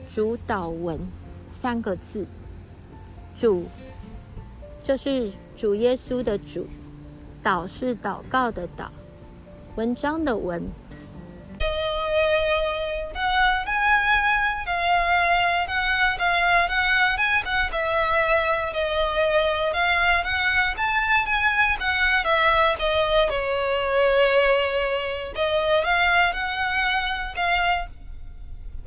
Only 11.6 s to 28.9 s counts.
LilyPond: \new Staff \with { instrumentName = "violin" } { \time 4/4 \tempo 4 = 118 dis''2. fis''4 | gis''2 f''2 | fis''4 f''4 fis''4 gis''8 fis''8 | e''2 dis''2 |
f''4 fis''4 a''4 gis''4 | fis''4 e''4 dis''4 cis''4~ | cis''2. dis''4 | f''4 fis''2 f''4 | }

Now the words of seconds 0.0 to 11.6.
主导文三个字，主。就是主耶稣的主，祷是祷告的祷，文章的文。